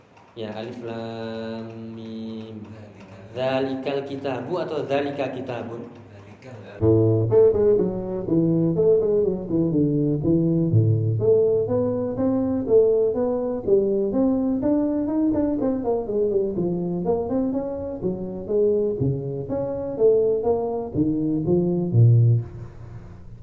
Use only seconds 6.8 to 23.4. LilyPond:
\new Staff \with { instrumentName = "tuba" } { \time 4/4 \tempo 4 = 123 a,4 a8 gis8 fis4 e4 | a8 gis8 fis8 e8 d4 e4 | a,4 a4 b4 c'4 | a4 b4 g4 c'4 |
d'4 dis'8 d'8 c'8 ais8 gis8 g8 | f4 ais8 c'8 cis'4 fis4 | gis4 cis4 cis'4 a4 | ais4 dis4 f4 ais,4 | }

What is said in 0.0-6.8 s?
Ya alif lam mim Zalikal kitabu atau zalika kitabun.